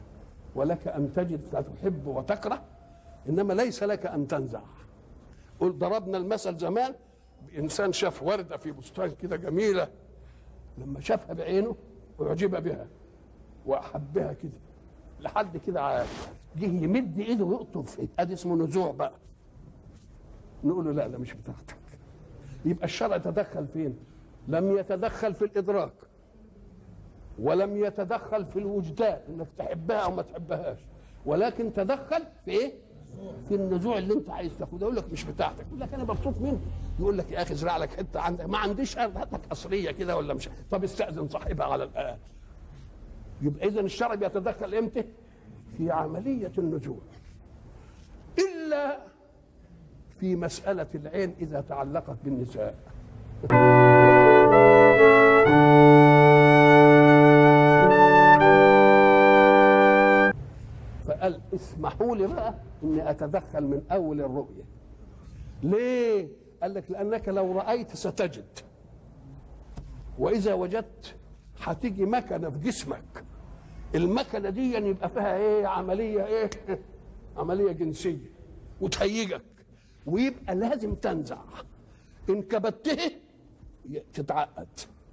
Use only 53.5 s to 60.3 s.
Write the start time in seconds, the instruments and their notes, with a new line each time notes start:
53.50 tuba B2, trombone D4, horn F#4, trumpet B4
54.01 tuba B3
54.23 tuba A3
54.47 tuba G#3, horn B4, trumpet E5
54.95 tuba A3, trombone C#4, horn A4
55.45 tuba D3, trombone D4, trumpet F#5
57.80 tuba F#3
57.90 trumpet A5
58.38 tuba G3, horn B4, trumpet G5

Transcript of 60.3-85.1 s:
فقال اسمحوا لي بقى إني أتدخل من أول الرؤية. ليه؟ قال لك لأنك لو رأيت ستجد. وإذا وجدت هتيجي مكنة في جسمك. المكنة دي يبقى فيها إيه؟ عملية إيه؟ عملية جنسية. وتهيجك. ويبقى لازم تنزع. إن كبته تتعقد.